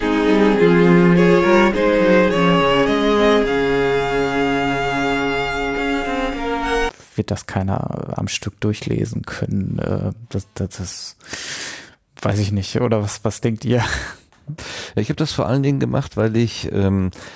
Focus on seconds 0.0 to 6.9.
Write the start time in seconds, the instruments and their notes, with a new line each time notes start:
0.00 cello G#3, viola C4, violin D#4 G#4
0.27 cello G3
0.59 cello F3, violin F4
1.15 viola F4, violin G#4 C#5
1.43 cello G3, violin A#4
1.72 cello G#3, viola D#4, violin G#4 C5
1.99 cello F#3
2.30 cello F3, viola C#4, violin C#5
2.60 cello C#3
2.86 cello G#3, violin D#5
3.16 viola C4
3.43 cello C#3, viola C#4, violin F5
5.77 cello C#4
6.05 cello C4
6.33 cello A#3, violin A#4
6.62 violin F#5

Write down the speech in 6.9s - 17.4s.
wird das keiner am Stück durchlesen können. Äh, das, das, das weiß ich nicht. Oder was, was denkt ihr? Ich habe das vor allen Dingen gemacht, weil ich ähm,